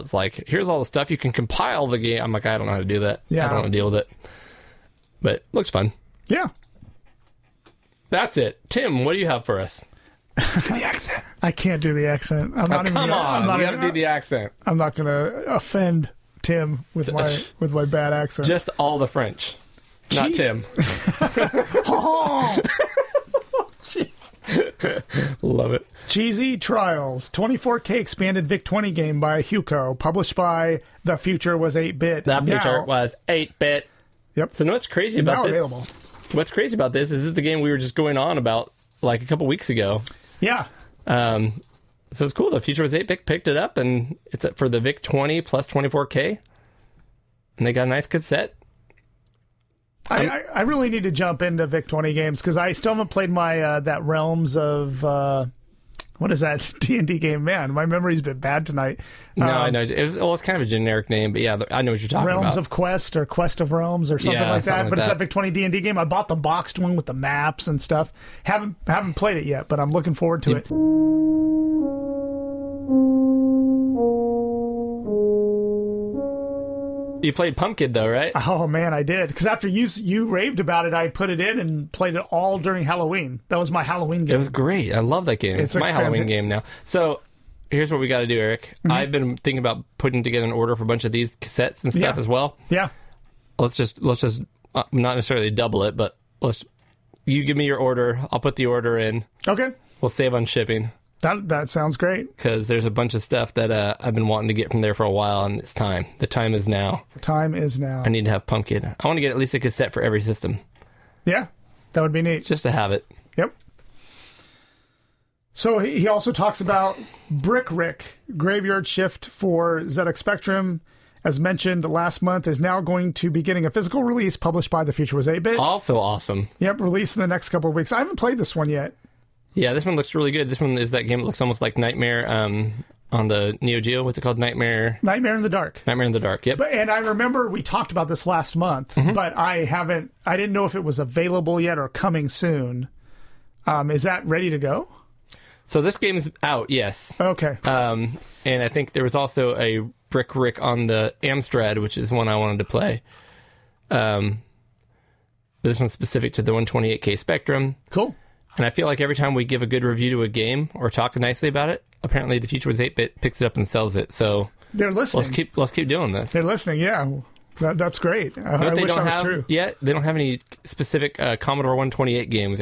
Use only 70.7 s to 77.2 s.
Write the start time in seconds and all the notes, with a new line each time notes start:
70.70 D#4
71.79 C#4
72.87 C4
73.94 A#3
75.05 G#3
76.13 C#4